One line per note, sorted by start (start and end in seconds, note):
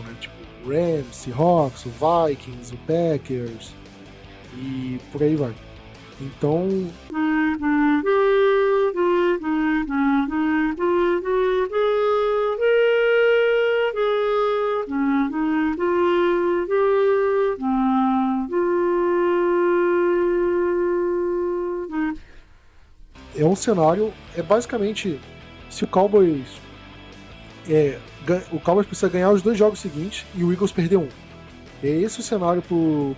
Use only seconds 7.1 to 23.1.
7.10 7.55 D#4
7.58 8.03 D4
8.03 8.93 G4
8.93 9.39 F4
9.39 9.84 D#4
9.85 10.27 C#4
10.27 10.72 D#4
10.77 11.21 F4
11.21 11.67 F#4
11.70 12.58 G#4
12.58 13.93 A#4
13.93 14.84 G#4
14.87 15.29 C#4
15.29 15.74 D#4
15.77 16.67 F4
16.67 17.58 G4
17.58 18.48 C4
18.48 21.89 F4
21.89 22.11 D#4